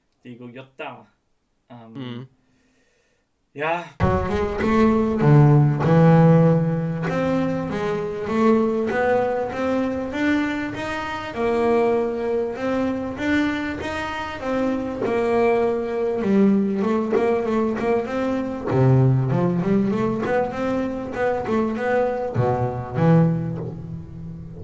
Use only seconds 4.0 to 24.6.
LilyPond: \new Staff \with { instrumentName = "double bass" } { \time 4/4 \tempo 4 = 98 fis8 gis8 a4 d4 e4~ | e4 c'4 gis4 a4 | b4 c'4 d'4 dis'4 | ais2 c'4 d'4 |
dis'4 c'4 ais2 | g4 a8 ais8 a8 ais8 c'4 | c4 f8 g8 a8 b8 c'4 | b8 a8 b4 b,4 e4 | }